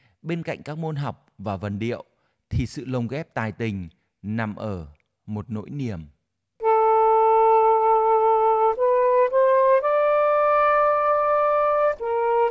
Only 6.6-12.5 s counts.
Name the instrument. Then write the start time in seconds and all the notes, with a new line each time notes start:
saxophone
6.60 A4
8.76 B4
9.30 C5
9.80 D5
11.99 A#4